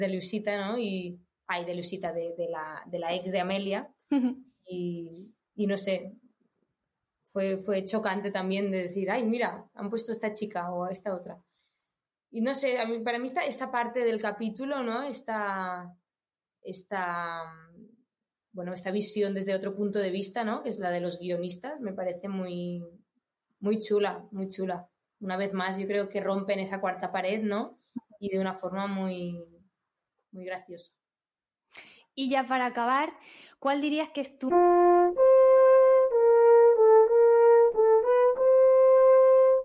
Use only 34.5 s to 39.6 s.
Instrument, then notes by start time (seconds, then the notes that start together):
horn
34.50 F4
35.16 C5
36.11 A#4
36.76 A4
37.07 A#4
37.74 A4
38.03 B4
38.37 C5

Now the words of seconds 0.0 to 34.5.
de Luisita, ¿no? Y, ay, de Luisita, de, de, la, de la ex de Amelia. Uh -huh. y, y no sé, fue, fue chocante también de decir, ay, mira, han puesto a esta chica o a esta otra. Y no sé, a mí, para mí esta, esta parte del capítulo, ¿no? Esta, esta, bueno, esta visión desde otro punto de vista, ¿no? Que es la de los guionistas, me parece muy, muy chula, muy chula. Una vez más, yo creo que rompen esa cuarta pared, ¿no? Y de una forma muy, muy graciosa. Y ya para acabar, ¿cuál dirías que es tu